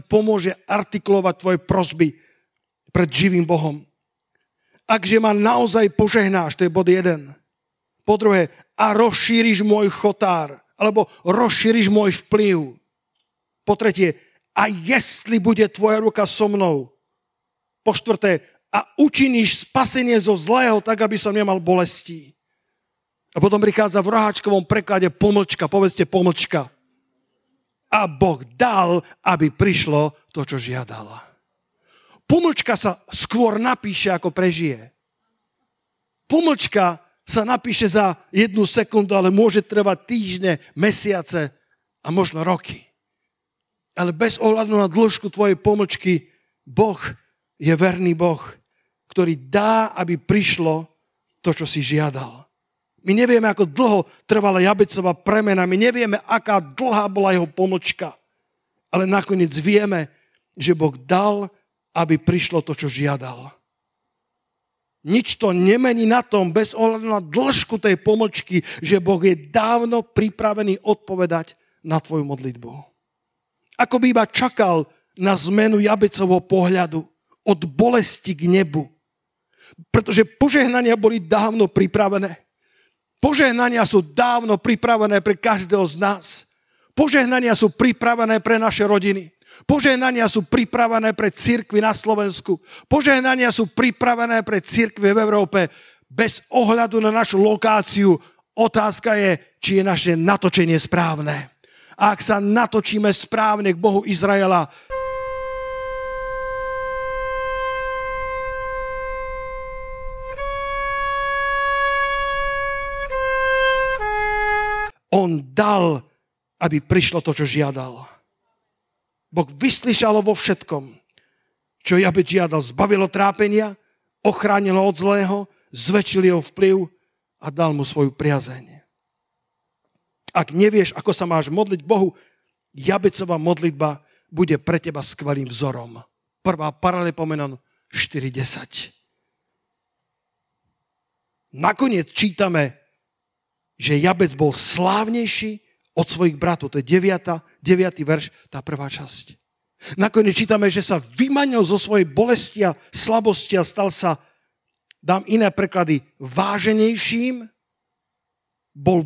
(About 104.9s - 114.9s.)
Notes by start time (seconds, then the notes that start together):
104.90 C5
110.36 C#5
113.09 C5
113.99 G#4